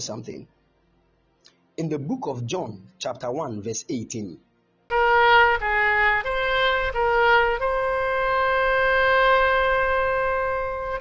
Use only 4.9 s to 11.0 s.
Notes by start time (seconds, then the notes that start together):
4.90 A#4
5.60 G#4
6.24 C5
6.94 A#4
7.59 C5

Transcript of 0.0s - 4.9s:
something. In the book of John, chapter 1, verse 18.